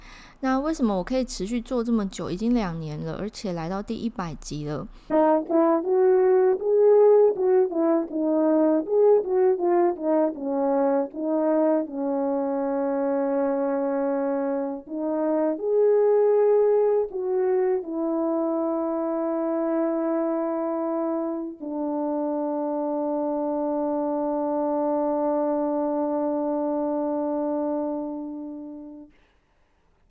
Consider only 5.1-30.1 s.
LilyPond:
\new Staff \with { instrumentName = "horn" } { \time 4/4 \tempo 4 = 80 dis'8 e'8 fis'4 gis'4 fis'8 e'8 | dis'4 gis'8 fis'8 f'8 dis'8 cis'4 | dis'4 cis'2.~ | cis'4 dis'4 gis'2 |
fis'4 e'2.~ | e'2 d'2~ | d'1~ | d'1 | }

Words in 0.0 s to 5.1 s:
那为什么我可以持续做这么久，已经两年了，而且来到第一百集了？